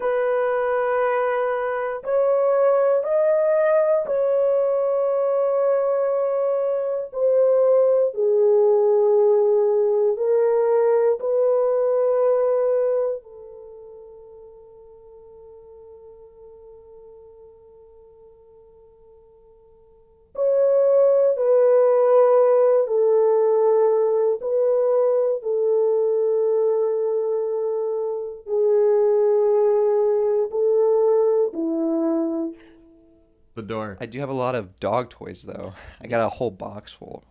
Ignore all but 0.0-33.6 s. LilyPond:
\new Staff \with { instrumentName = "horn" } { \time 4/4 \tempo 4 = 59 b'2 cis''4 dis''4 | cis''2. c''4 | gis'2 ais'4 b'4~ | b'4 a'2.~ |
a'1 | cis''4 b'4. a'4. | b'4 a'2. | gis'2 a'4 e'4 | }